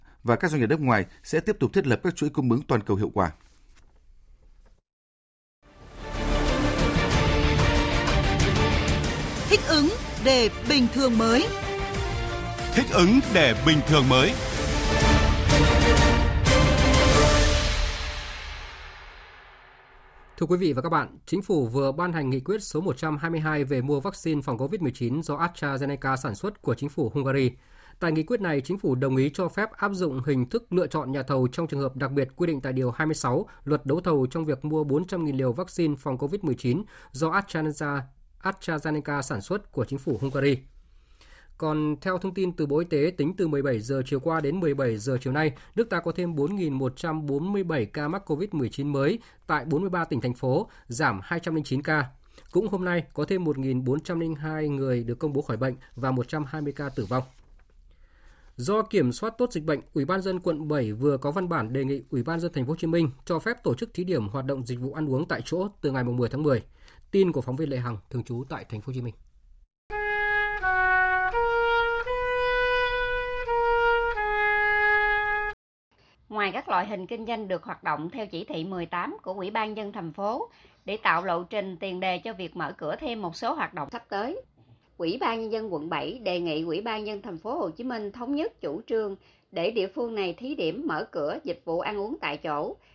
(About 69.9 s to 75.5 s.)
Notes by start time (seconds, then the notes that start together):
69.90 G#4
70.61 F#4
71.32 A#4
72.06 B4
73.46 A#4
74.15 G#4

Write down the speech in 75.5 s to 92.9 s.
Ngoài các loại hình kinh doanh được hoạt động theo chỉ thị 18 của Ủy ban dân thành phố để tạo lộ trình tiền đề cho việc mở cửa thêm một số hoạt động sắp tới, Ủy ban nhân dân quận 7 đề nghị Ủy ban nhân thành phố Hồ Chí Minh thống nhất chủ trương để địa phương này thí điểm mở cửa dịch vụ ăn uống tại chỗ.